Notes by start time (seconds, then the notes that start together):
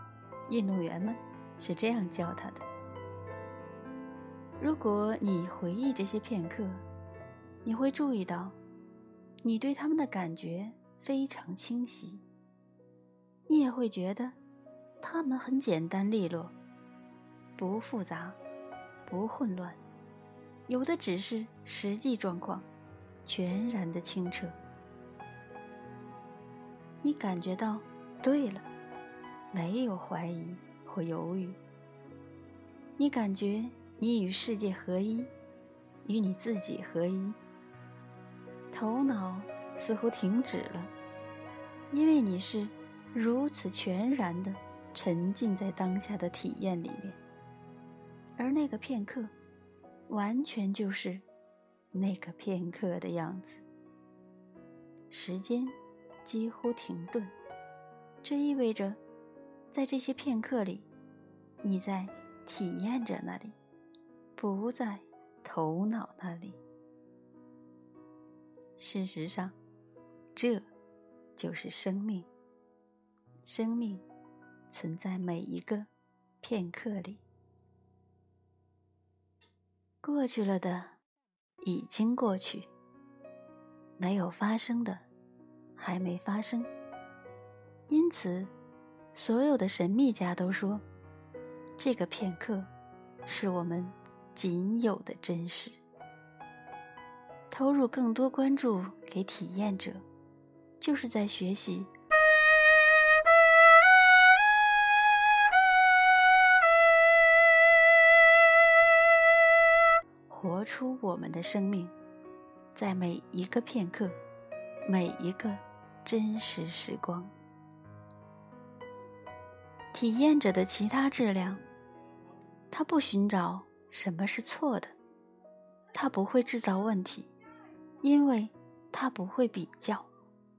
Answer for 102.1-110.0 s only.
102.10 D#5
103.25 E5
103.82 F#5
104.36 G#5
105.51 F#5
106.61 E5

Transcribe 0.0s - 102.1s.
运动员们是这样叫他的。如果你回忆这些片刻，你会注意到，你对他们的感觉非常清晰。你也会觉得，他们很简单利落，不复杂，不混乱，有的只是实际状况，全然的清澈。你感觉到，对了，没有怀疑或犹豫。你感觉你与世界合一，与你自己合一。头脑似乎停止了，因为你是如此全然的沉浸在当下的体验里面，而那个片刻，完全就是那个片刻的样子。时间几乎停顿，这意味着，在这些片刻里，你在体验着那里，不在头脑那里。事实上，这就是生命。生命存在每一个片刻里。过去了的已经过去，没有发生的还没发生。因此，所有的神秘家都说，这个片刻是我们仅有的真实。投入更多关注给体验者，就是在学习